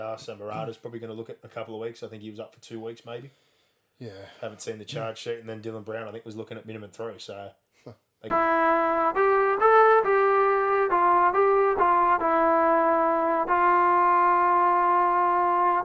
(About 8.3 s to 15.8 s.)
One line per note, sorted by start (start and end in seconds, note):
8.30 9.15 E4
9.15 9.58 G4
9.60 10.03 A4
10.03 10.90 G4
10.90 11.33 F4
11.33 11.76 G4
11.78 12.20 F4
12.20 13.47 E4
13.47 15.85 F4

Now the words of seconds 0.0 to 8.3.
are. So Marata's probably going to look at a couple of weeks. I think he was up for two weeks, maybe. Yeah, Haven't seen the charge sheet. And then Dylan Brown, I think, was looking at minimum three. So they